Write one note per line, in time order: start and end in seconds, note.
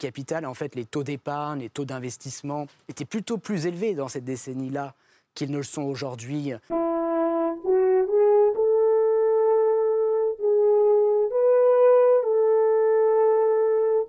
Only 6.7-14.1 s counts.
6.70 7.60 E4
7.64 8.07 F#4
8.07 8.53 G#4
8.55 10.38 A4
10.38 11.31 G#4
11.31 12.23 B4
12.23 14.07 A4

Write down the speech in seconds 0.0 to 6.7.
capital. En fait, les taux d'épargne, les taux d'investissement étaient plutôt plus élevés dans cette décennie-là qu'ils ne le sont aujourd'hui